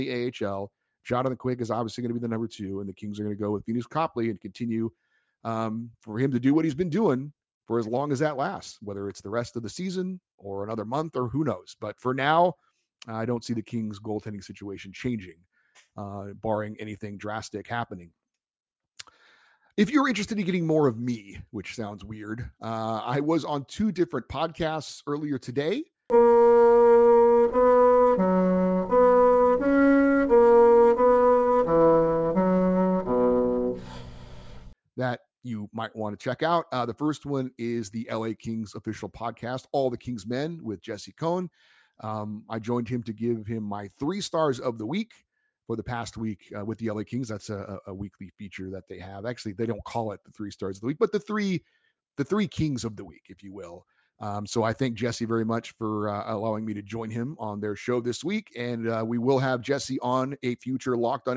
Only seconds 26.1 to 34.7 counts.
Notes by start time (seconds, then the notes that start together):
26.10 A#3
27.52 B3
28.16 F#3
28.89 B3
29.59 C#4
30.28 A#3
30.95 B3
31.65 E3
32.34 F#3
33.04 B2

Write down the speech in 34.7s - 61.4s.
that you might want to check out. Uh, the first one is the LA Kings official podcast, All the Kings Men with Jesse Cohn. Um, I joined him to give him my three stars of the week for the past week uh, with the LA Kings. That's a, a, weekly feature that they have. Actually, they don't call it the three stars of the week, but the three, the three Kings of the week, if you will. Um, so I thank Jesse very much for uh, allowing me to join him on their show this week, and uh, we will have Jesse on a future Locked On